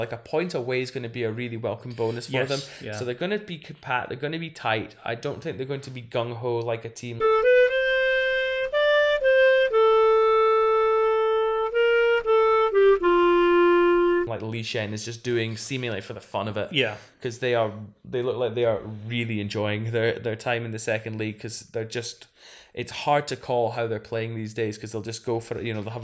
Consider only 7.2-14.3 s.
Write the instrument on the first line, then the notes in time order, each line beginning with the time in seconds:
clarinet
7.20 A4
7.43 B4
7.68 C5
8.72 D5
9.21 C5
9.70 A4
11.72 A#4
12.24 A4
12.72 G4
13.00 F4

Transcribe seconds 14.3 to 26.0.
like Líšeň is just doing seemingly for the fun of it. Yeah. because they are they look like they are really enjoying their their time in the second league because they're just. It's hard to call how they're playing these days because they'll just go for it. You know, they'll have